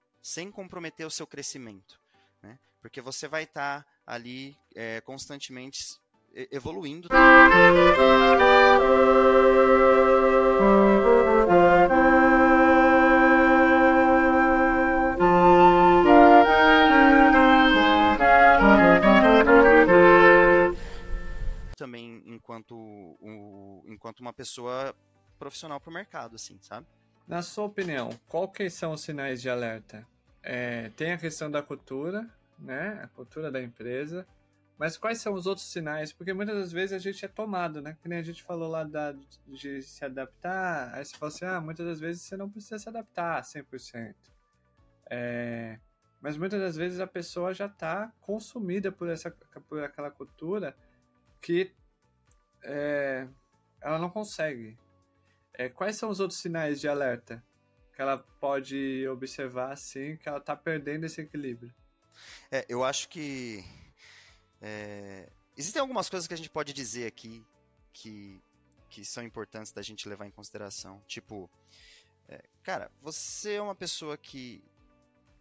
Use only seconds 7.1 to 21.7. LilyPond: <<
  \new Staff \with { instrumentName = "flute" } { \time 4/4 \tempo 4 = 141 c''4. d''8 e''8 f''8 g''4 | e''1~ | e''2~ e''16 f''4 g''8.~ | g''1~ |
g''2. a''4~ | a''4 f''4 g''2~ | g''4 gis''4 f''4 dis''4~ | dis''4 cis''4 c''2 | }
  \new Staff \with { instrumentName = "oboe" } { \time 4/4 g'4 a'8 b'8 c''4 d''4 | c''1~ | c''1~ | c''1~ |
c''1~ | c''4 ais'2. | c''2 gis'4 ais'8 gis'8 | cis''8 c''8 f'8 g'8 a'2 | }
  \new Staff \with { instrumentName = "clarinet" } { \time 4/4 e'4 f'4 g'2~ | g'1~ | g'2~ g'16 f'4 e'8.~ | e'1~ |
e'2. f'4~ | f'2 dis'2~ | dis'2 cis'2 | c'4 cis'8 dis'8 f'2 | }
  \new Staff \with { instrumentName = "bassoon" } { \time 4/4 c'4 f4 c'4 b4 | c'1~ | c'16 g4 ais8 a8 f4 c'8.~ | c'1~ |
c'2. f4~ | f4 d'4 dis'4 cis'4 | c'4 gis4 cis'4 g8 f8 | g8 a8 ais4 f2 | }
>>